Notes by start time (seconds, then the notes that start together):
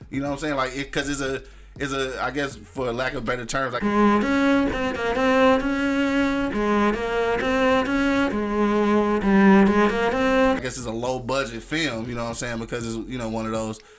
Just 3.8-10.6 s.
3.81 G#3
4.22 C#4
4.72 C4
4.95 A#3
5.15 C4
5.60 C#4
6.53 G#3
6.94 A#3
7.40 C4
7.85 C#4
8.31 G#3
9.22 G3
9.67 G#3
9.89 A#3
10.12 C4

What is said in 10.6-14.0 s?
guess it's a low budget film. You know what I'm saying? Because it's you know one of those